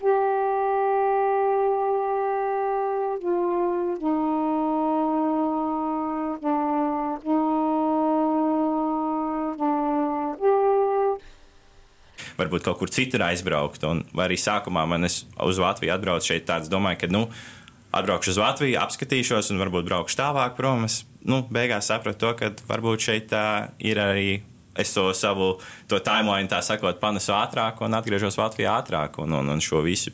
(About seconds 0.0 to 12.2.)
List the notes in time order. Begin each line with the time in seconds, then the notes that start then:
0.00 G4
3.18 F4
3.97 D#4
6.38 D4
7.21 D#4
9.55 D4
10.37 G4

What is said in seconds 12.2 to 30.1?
varbūt kaut kur citur aizbraukt. Un, arī sākumā man uz Latviju atbraucu šeit tāds, domāju, ka, nu, atbraukšu uz Latviju, apskatīšos un varbūt braukšu tālāk prom. Es nu, beigās sapratu to, ka varbūt šeit uh, ir arī. Es to savu to timeline, tā sakot, panesu ātrāk un atgriežos Latvijā ātrāk, un, un, un šo visu